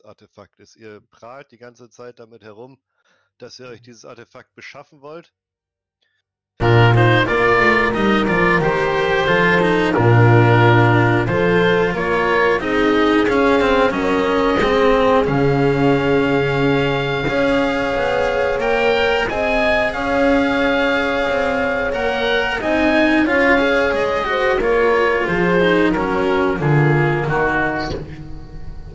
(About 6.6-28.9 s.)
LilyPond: <<
  \new Staff \with { instrumentName = "oboe" } { \time 4/4 \tempo 4 = 90 ais'8 c''8 d''4 dis''8 d''8 c''4~ | c''4 ais'2 c''4 | cis''4 dis''4 f''4 dis''4~ | dis''4 f''2.~ |
f''2 g''4 gis''4 | f''2. fis''4 | gis''4 f''4 dis''4 cis''4 | c''4 ais'4 gis'4 fis'4 | }
  \new Staff \with { instrumentName = "horn" } { \time 4/4 f'4 ais'2. | a'4 f'2 a'4 | ais'4 gis'2 ais'4 | gis'1 |
cis''2. dis''4 | cis''1 | dis''4 cis''4. c''8 ais'4 | gis'4 fis'4 f'4 dis'4 | }
  \new Staff \with { instrumentName = "cello" } { \time 4/4 d'8 dis'8 f'4 dis'8 f'8 g'4 | f'8 dis'8 d'2 f'4~ | f'4 dis'4 cis'8 c'8 cis'4 | c'4 cis'2. |
gis'2 ais'4 gis'4~ | gis'2. ais'4 | dis'4 f'8 gis'4 fis'8 f'4~ | f'8 dis'8 cis'4 ais2 | }
  \new Staff \with { instrumentName = "double bass" } { \time 4/4 ais,4 ais8 a8 g8 f8 dis4 | f4 ais,2 f4 | ais4 c'4 cis'4 fis4 | gis4 cis2. |
cis'4 b4 ais4 c'4 | cis'2 c'4 ais4 | c'4 cis'4 gis4 ais4 | f4 fis4 d4 dis4 | }
>>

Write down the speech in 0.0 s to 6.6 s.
Artefaktes? Ihr prahlt die ganze Zeit damit herum, dass ihr euch dieses Artefakt beschaffen wollt.